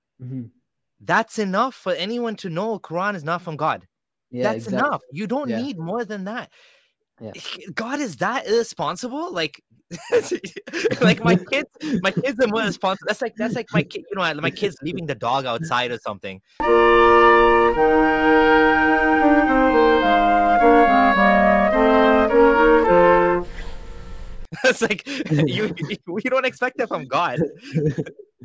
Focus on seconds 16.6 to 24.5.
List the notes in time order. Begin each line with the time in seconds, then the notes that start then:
16.60 A#3 F4 D5 A#5
17.71 D#3 D#4 A#4 G5
18.87 D#4
19.20 D4
19.46 C4 C5
19.71 A#3
20.01 G#3 F5
20.59 A#3 D4 C#5
20.85 G#3 C4
21.14 G3 A#3 D#5
21.71 A3 C4 C5
22.28 A#3 C#4 A#4 C#5
22.54 D#4
22.82 F4 A4 C5
22.89 F3